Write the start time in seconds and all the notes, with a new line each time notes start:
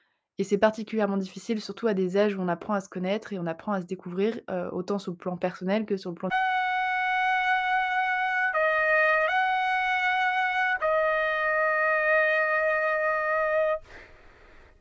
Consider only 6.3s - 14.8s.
6.30 F#5
8.54 D#5
9.27 F#5
10.80 D#5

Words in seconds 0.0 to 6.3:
Et c'est particulièrement difficile, surtout à des âges où on apprend à se connaître et on apprend à se découvrir, heu, autant sur le plan personnel que sur le plan